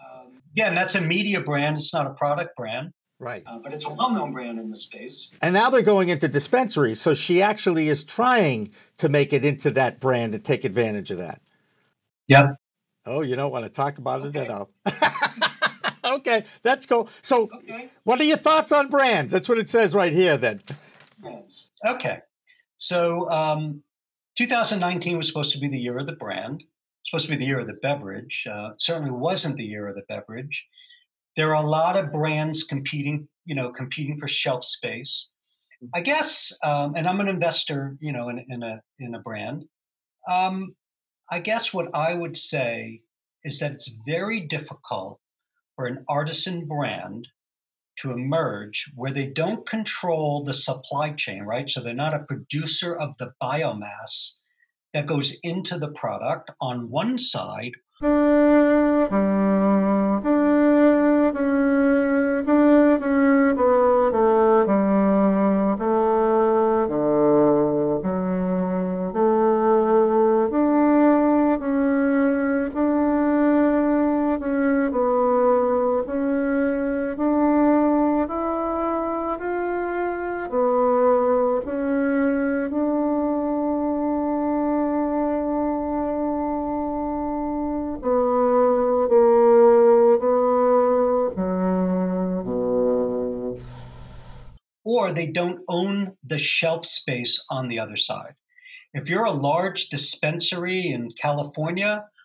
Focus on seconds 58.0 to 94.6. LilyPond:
\new Staff \with { instrumentName = "bassoon" } { \time 4/4 \tempo 4 = 54 d'4 g4 d'4 cis'4 | d'8 cis'8 b8 a8 g4 a4 | d4 fis4 a4~ a16 d'8.~ | d'16 cis'4 d'4. cis'8 b8.~ |
b16 cis'4 d'4 e'4 f'8.~ | f'16 b4 cis'4 d'4.~ d'16~ | d'2. b4 | ais4 b4 fis4 b,4 | }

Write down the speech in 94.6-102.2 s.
or they don't own the shelf space on the other side. If you're a large dispensary in California